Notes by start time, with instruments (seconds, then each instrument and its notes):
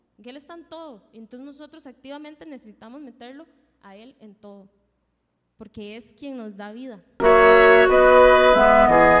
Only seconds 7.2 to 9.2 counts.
7.20 bassoon A#3, clarinet F#4, oboe C#5, flute E5
7.87 bassoon B3, oboe B4, flute D#5
8.54 bassoon G#3, clarinet B3, flute E5
8.86 bassoon E3, oboe G#4, flute D#5